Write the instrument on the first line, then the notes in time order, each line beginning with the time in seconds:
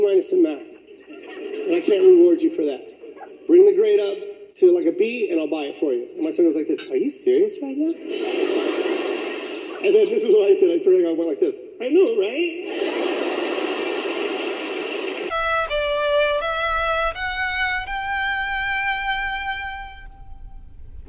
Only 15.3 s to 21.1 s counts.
violin
15.30 E5
15.69 D5
16.41 E5
17.14 F#5
17.86 G5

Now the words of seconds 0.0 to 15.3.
minus in math. And I can't reward you for that. Bring the grade up to like a B, and I'll buy it for you. And my son goes like this, are you serious right now? And then this is what I said. I swear to God, I went like this. I know, right?